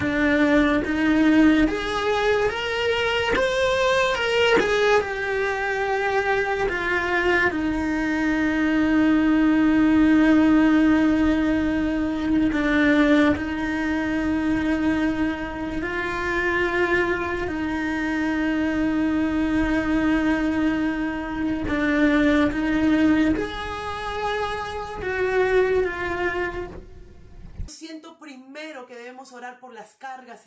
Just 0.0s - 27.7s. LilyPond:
\new Staff \with { instrumentName = "cello" } { \time 4/4 \tempo 4 = 72 d'4 dis'4 gis'4 ais'4 | c''4 ais'8 gis'8 g'2 | f'4 dis'2.~ | dis'2. d'4 |
dis'2. f'4~ | f'4 dis'2.~ | dis'2 d'4 dis'4 | gis'2 fis'4 f'4 | }